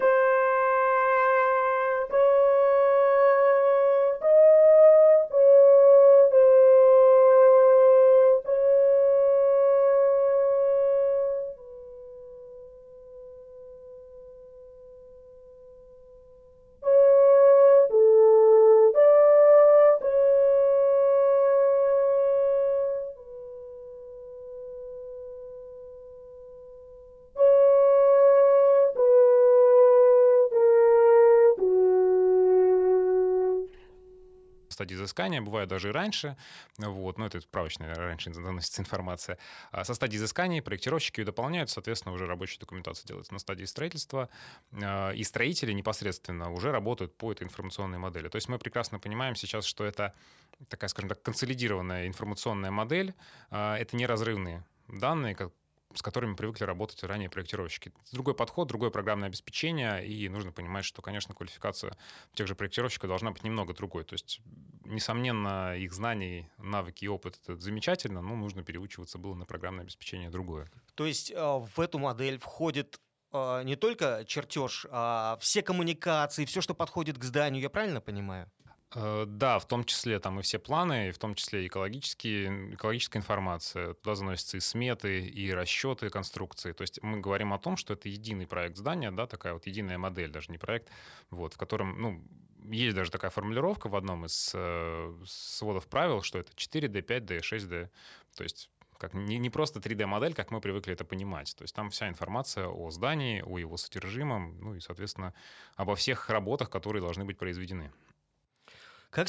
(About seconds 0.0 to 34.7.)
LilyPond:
\new Staff \with { instrumentName = "horn" } { \time 4/4 \tempo 4 = 57 c''2 cis''2 | dis''4 cis''4 c''2 | cis''2. b'4~ | b'1 |
cis''4 a'4 d''4 cis''4~ | cis''2 b'2~ | b'2 cis''4. b'8~ | b'4 ais'4 fis'2 | }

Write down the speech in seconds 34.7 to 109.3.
стадии изыскания, бывает даже и раньше, вот, но это справочная, раньше заносится информация. А со стадии изыскания проектировщики ее дополняют, соответственно, уже рабочая документация делается на стадии строительства, а, и строители непосредственно уже работают по этой информационной модели. То есть мы прекрасно понимаем сейчас, что это такая, скажем так, консолидированная информационная модель, а, это неразрывные данные, с которыми привыкли работать ранее проектировщики. Другой подход, другое программное обеспечение, и нужно понимать, что, конечно, квалификация тех же проектировщиков должна быть немного другой. То есть, несомненно, их знаний, навыки и опыт— это замечательно, но нужно переучиваться было на программное обеспечение другое. То есть э, в эту модель входит э, не только чертеж, а все коммуникации, все, что подходит к зданию, я правильно понимаю? Э, да, в том числе там и все планы, в том числе экологические, экологическая информация. Туда заносятся и сметы, и расчеты конструкции. То есть мы говорим о том, что это единый проект здания, да, такая вот единая модель, даже не проект, вот, в котором, ну, есть даже такая формулировка в одном из э, сводов правил, что это 4D, 5D, 6D. То есть как не, не просто 3D-модель, как мы привыкли это понимать. То есть там вся информация о здании, о его содержимом, ну и, соответственно, обо всех работах, которые должны быть произведены. Как